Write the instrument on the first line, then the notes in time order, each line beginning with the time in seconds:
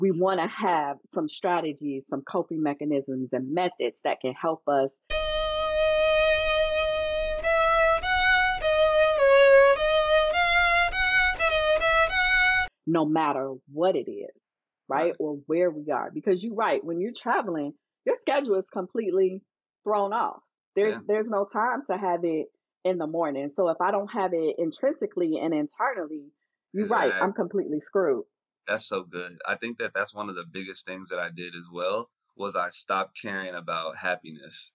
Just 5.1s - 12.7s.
violin
5.10 D#5
7.43 E5
8.02 F#5
8.61 D#5
9.18 C#5
9.76 D#5
10.33 F5
10.91 F#5
11.39 E5
11.49 D#5
11.80 E5
12.09 F#5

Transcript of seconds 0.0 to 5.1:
We want to have some strategies, some coping mechanisms and methods that can help us